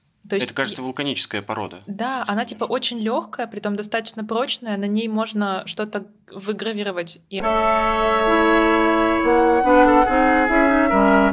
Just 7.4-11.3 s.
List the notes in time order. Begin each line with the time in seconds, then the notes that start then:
7.40 A3 A4 C#5 E5
8.26 E4
9.22 A#3 F#5
9.62 B3 D4 B4
9.86 A4
10.05 C4 D#4 G#4
10.47 C#4 E4 E5
10.67 D#4
10.89 G3 C#4 A#4